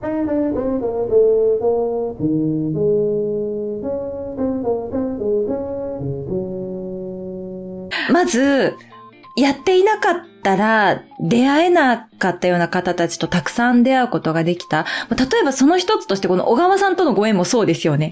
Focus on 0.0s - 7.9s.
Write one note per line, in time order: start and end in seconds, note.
0.02 0.26 D#4
0.26 0.54 D4
0.54 0.81 C4
0.81 1.08 A#3
1.09 1.60 A3
1.60 2.15 A#3
2.19 2.74 D#3
2.74 3.82 G#3
3.82 4.37 C#4
4.37 4.63 C4
4.63 4.90 A#3
4.91 5.18 C4
5.18 5.46 G#3
5.47 5.99 C#4
5.99 6.27 C#3
6.29 7.91 F#3